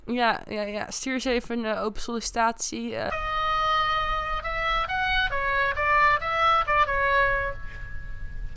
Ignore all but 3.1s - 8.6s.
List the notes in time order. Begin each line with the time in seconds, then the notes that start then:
3.10 D#5
4.43 E5
4.88 F#5
5.30 C#5
5.75 D5
6.20 E5
6.67 D5
6.86 C#5